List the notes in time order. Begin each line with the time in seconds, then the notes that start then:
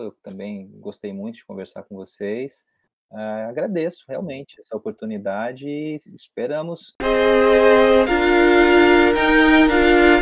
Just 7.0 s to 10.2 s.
7.00 C4 G#4 C5 D#5
8.06 D4 F4 A#4 F5
9.14 D#4 G5
9.67 D4 F4 F5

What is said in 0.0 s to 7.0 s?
Eu também gostei muito de conversar com vocês. Uh, agradeço realmente essa oportunidade e esperamos